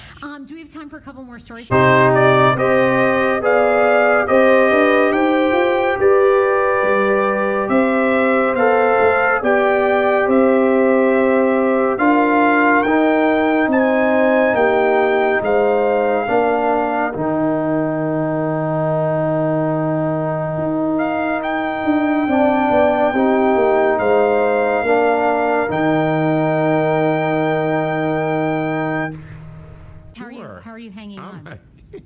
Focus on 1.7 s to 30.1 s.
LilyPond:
<<
  \new Staff \with { instrumentName = "trumpet" } { \time 4/4 \tempo 4 = 70 c''8 d''8 dis''4 f''4 dis''4 | g''4 d''2 e''4 | f''4 g''4 e''2 | f''4 g''4 gis''4 g''4 |
f''2 g''2~ | g''2~ g''8 f''8 g''4~ | g''2 f''2 | g''1 | }
  \new Staff \with { instrumentName = "horn" } { \time 4/4 g'4 c''4 d''4 c''8 b'8 | c''4 b'2 c''4~ | c''4 d''4 c''2 | ais'2 c''4 g'4 |
c''4 ais'2.~ | ais'1 | d''4 g'4 c''4 ais'4~ | ais'1 | }
  \new Staff \with { instrumentName = "trombone" } { \time 4/4 dis'4 g'4 gis'4 g'4~ | g'1 | a'4 g'2. | f'4 dis'2.~ |
dis'4 d'4 dis'2~ | dis'1 | d'4 dis'2 d'4 | dis'1 | }
  \new Staff \with { instrumentName = "tuba" } { \time 4/4 c4 c'4 b4 c'8 d'8 | dis'8 f'8 g'4 g4 c'4 | b8 a8 b4 c'2 | d'4 dis'4 c'4 ais4 |
gis4 ais4 dis2~ | dis2 dis'4. d'8 | c'8 b8 c'8 ais8 gis4 ais4 | dis1 | }
>>